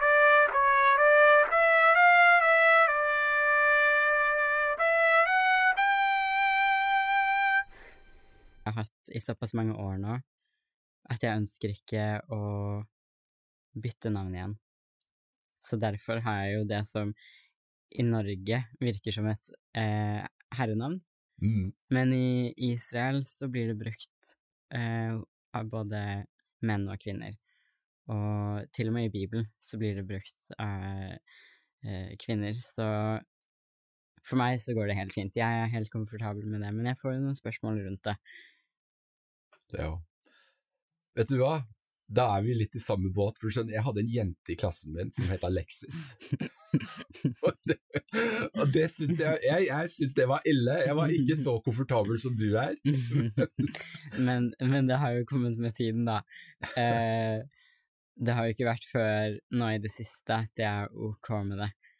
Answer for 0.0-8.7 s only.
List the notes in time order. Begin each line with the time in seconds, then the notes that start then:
0.00 D5
0.52 C#5
0.97 D5
1.50 E5
1.95 F5
2.40 E5
2.87 D5
4.78 E5
5.26 F#5
5.76 G5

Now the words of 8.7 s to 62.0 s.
jeg hatt i såpass mange år nå at jeg ønsker ikke å bytte navn igjen. Så derfor har jeg jo det som i Norge virker som et eh, herrenavn, mm. men i Israel så blir det brukt eh, av både menn og kvinner. Og til og med i Bibelen så blir det brukt av eh, kvinner, så for meg så går det helt fint. Jeg er helt komfortabel med det, men jeg får jo noen spørsmål rundt det. Det òg. Vet du hva? Da er vi litt i samme båt. for skjønner, Jeg hadde en jente i klassen min som het Alexis. og det, og det syns jeg Jeg, jeg syns det var ille. Jeg var ikke så komfortabel som du er. men, men, det har jo kommet med tiden, da. Eh, det har jo ikke vært før nå i det siste at jeg er ok med det.